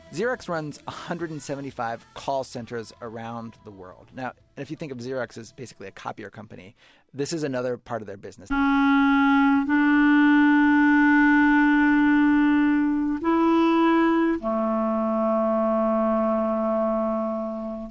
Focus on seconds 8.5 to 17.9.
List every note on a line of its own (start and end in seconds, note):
8.50 9.66 C#4
9.66 13.18 D4
13.21 14.38 E4
14.39 17.90 A3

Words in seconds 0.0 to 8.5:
Xerox runs 175 call centers around the world. Now, if you think of Xerox as basically a copier company, this is another part of their business.